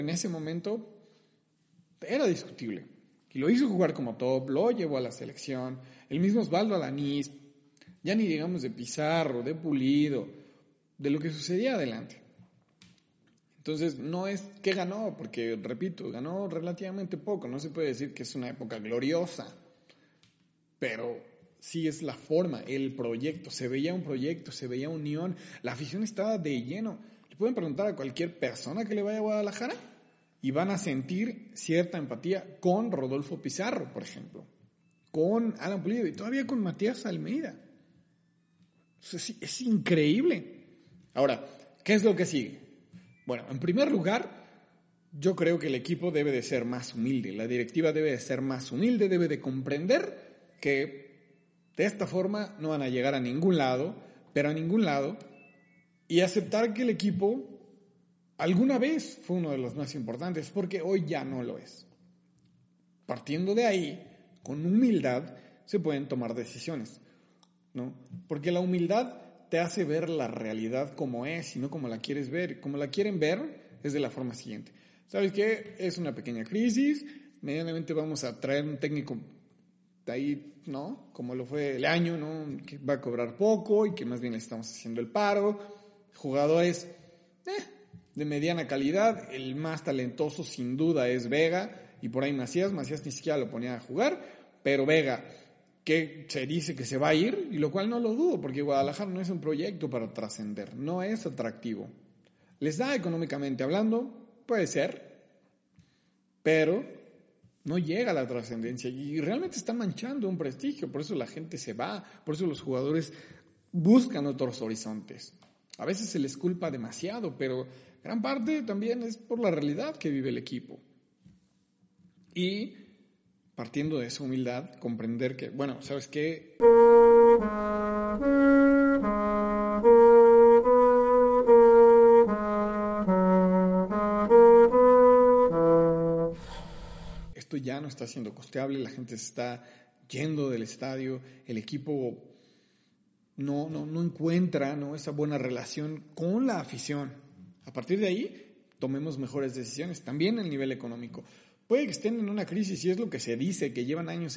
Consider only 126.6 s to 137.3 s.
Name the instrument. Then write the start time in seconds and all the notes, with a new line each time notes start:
bassoon
126.60 A#3
127.38 G#3
128.18 C#4
129.01 G#3
129.82 A#3
130.62 B3
131.45 A#3
132.25 G#3
133.05 F#3
133.89 G#3
134.28 A#3
134.69 B3
135.49 E3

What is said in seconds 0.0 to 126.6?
en ese momento era discutible. Y lo hizo jugar como top, lo llevó a la selección el mismo Osvaldo Alanís, ya ni digamos de Pizarro, de Pulido, de lo que sucedía adelante. Entonces, no es que ganó, porque, repito, ganó relativamente poco, no se puede decir que es una época gloriosa, pero sí es la forma, el proyecto, se veía un proyecto, se veía unión, la afición estaba de lleno. Le pueden preguntar a cualquier persona que le vaya a Guadalajara y van a sentir cierta empatía con Rodolfo Pizarro, por ejemplo con Alan Pulido y todavía con Matías Almeida. es, increíble. Ahora, ¿qué es lo que sigue? Bueno, en primer lugar, yo creo que el equipo debe de ser más humilde, la directiva debe de ser más humilde, debe de comprender que de esta forma no van a llegar a ningún lado, pero a ningún lado, y aceptar que el equipo alguna vez fue uno de los más importantes, porque hoy ya no lo es. Partiendo de ahí, con humildad se pueden tomar decisiones, ¿no? Porque la humildad te hace ver la realidad como es y no como la quieres ver. Como la quieren ver es de la forma siguiente. ¿Sabes qué? Es una pequeña crisis, medianamente vamos a traer un técnico ahí, ¿no? Como lo fue el año, ¿no? Que va a cobrar poco y que más bien le estamos haciendo el paro. Jugadores eh, de mediana calidad, el más talentoso sin duda es Vega y por ahí Macías, Macías ni siquiera lo ponía a jugar, pero Vega, que se dice que se va a ir, y lo cual no lo dudo, porque Guadalajara no es un proyecto para trascender, no es atractivo. ¿Les da económicamente hablando? Puede ser, pero no llega a la trascendencia y realmente está manchando un prestigio, por eso la gente se va, por eso los jugadores buscan otros horizontes. A veces se les culpa demasiado, pero gran parte también es por la realidad que vive el equipo. Y partiendo de esa humildad, comprender que, bueno, ¿sabes qué?